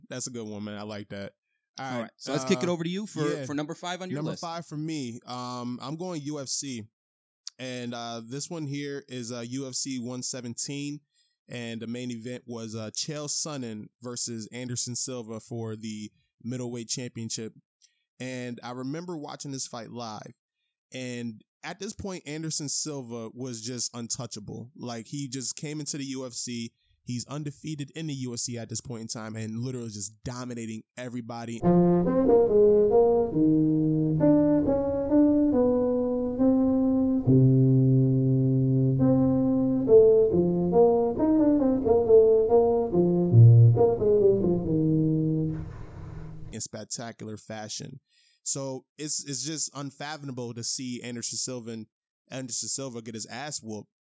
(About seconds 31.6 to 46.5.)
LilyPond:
\new Staff \with { instrumentName = "tuba" } { \time 4/4 \tempo 4 = 138 f4 c'8 ais8 gis4 ais4 | dis2 d'4 cis'4 | d'4 b2 c'4~ | c'4 c2.~ |
c4 c'2 a4 | f4 ais4 dis'8 d'8 c'8 ais8 | a4 ais4 f4 ais,4 | ais8 gis8 g8 f8 dis2 | }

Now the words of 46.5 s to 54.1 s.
in spectacular fashion. So it's it's just unfathomable to see Anderson Silva Anderson Silva get his ass whooped.